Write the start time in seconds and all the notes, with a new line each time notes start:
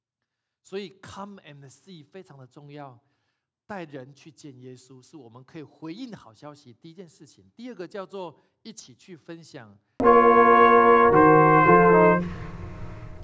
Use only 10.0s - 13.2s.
10.00 A#3 F4 A#4 C#5
11.10 D#3 F#4 C5
11.64 F3 F4 A4
11.92 D#4